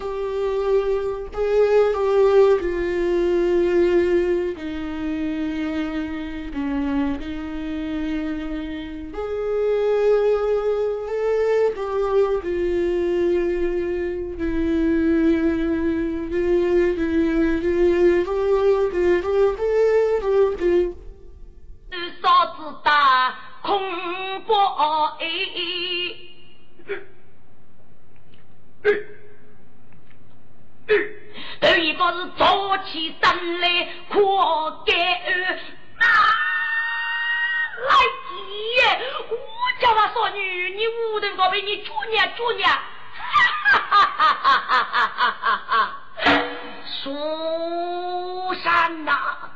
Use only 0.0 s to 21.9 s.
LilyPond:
\new Staff \with { instrumentName = "viola" } { \time 4/4 \tempo 4 = 92 g'2 gis'4 g'4 | f'2. dis'4~ | dis'2 cis'4 dis'4~ | dis'2 gis'2~ |
gis'4 a'4 g'4 f'4~ | f'2 e'2~ | e'4 f'4 e'4 f'4 | g'4 f'8 g'8 a'4 g'8 f'8 | }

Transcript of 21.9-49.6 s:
手嫂子打空包哎，头一个是坐起身来阔盖啊。来姐，我叫他少女，你屋头高被你主娘主娘，哈哈哈哈哈哈哈哈！蜀山呐，